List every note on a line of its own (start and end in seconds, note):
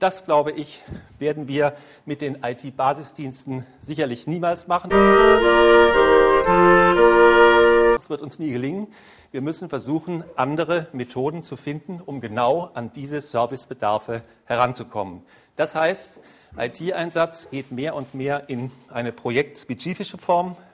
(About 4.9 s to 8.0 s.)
4.90 5.16 G3
4.90 5.39 G4
4.90 6.44 A#4
4.90 5.40 D#5
5.16 5.41 A3
5.39 5.92 A#3
5.39 5.90 F4
5.39 5.93 D5
5.93 6.44 D#3
5.93 6.44 G4
5.93 6.95 C5
6.44 6.96 F3
6.44 7.97 F4
6.44 6.95 A4
6.95 7.97 A#3
6.95 7.97 A#4
6.95 7.97 D5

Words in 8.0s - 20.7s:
Das wird uns nie gelingen. Wir müssen versuchen, andere Methoden zu finden, um genau an diese Servicebedarfe heranzukommen. Das heißt, IT-Einsatz geht mehr und mehr in eine projektspezifische Form,